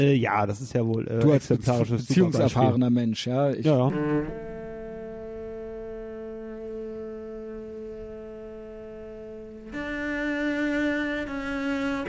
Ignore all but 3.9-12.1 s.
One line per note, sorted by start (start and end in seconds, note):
3.90 4.27 D3
4.27 9.73 A3
9.73 11.27 D4
11.27 12.05 C#4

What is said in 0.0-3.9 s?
Äh, ja, das ist ja wohl äh, du als beziehungserfahrener Mensch, ja. Ich, Ja.